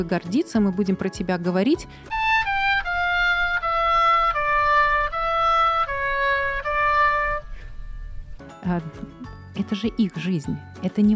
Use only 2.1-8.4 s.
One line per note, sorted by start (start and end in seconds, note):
2.10 2.45 A5
2.45 2.83 G5
2.84 3.60 F5
3.61 4.34 E5
4.34 5.10 D5
5.11 5.87 E5
5.87 6.63 C#5
6.64 7.40 D5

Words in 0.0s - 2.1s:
гордиться, мы будем про тебя говорить,